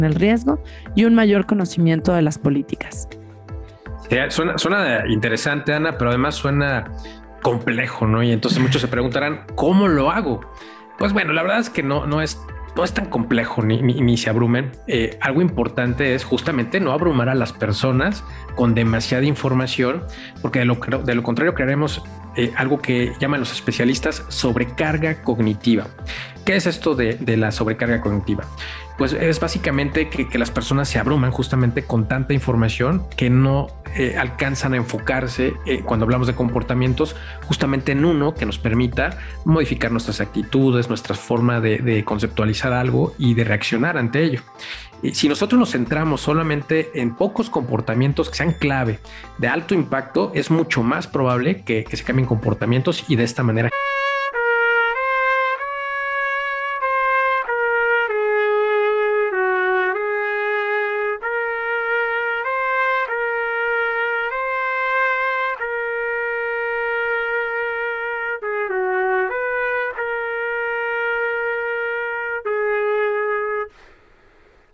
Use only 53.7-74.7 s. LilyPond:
\new Staff \with { instrumentName = "trumpet" } { \time 4/4 \tempo 4 = 96 cis''4 ais'4 c''4 cis''4~ | cis''4 c''4 ais'4 gis'4~ | gis'4 fis'4 gis'2 | ais'2 c''4 ais'4~ |
ais'4 c''2 ais'4~ | ais'2.~ ais'8 gis'8 | fis'4 b'4 ais'2~ | ais'2 gis'2 | }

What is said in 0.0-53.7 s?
el riesgo y un mayor conocimiento de las políticas. Suena, interesante, Ana, pero además suena complejo, ¿no? Y entonces muchos se preguntarán, ¿cómo lo hago? Pues bueno, la verdad es que no, no es no es tan complejo ni, ni, se abrumen. Eh, algo importante es justamente no abrumar a las personas con demasiada información, porque de lo, de lo contrario crearemos eh, algo que llaman los especialistas sobrecarga cognitiva. ¿Qué es esto de, de la sobrecarga cognitiva? Pues es básicamente que, las personas se abruman justamente con tanta información que no eh, alcanzan a enfocarse eh, cuando hablamos de comportamientos justamente en uno que nos permita modificar nuestras actitudes, nuestra forma de conceptualizar algo y de reaccionar ante ello si nosotros nos centramos solamente en pocos comportamientos que sean clave de alto impacto, es mucho más probable que, se cambien comportamientos y de esta manera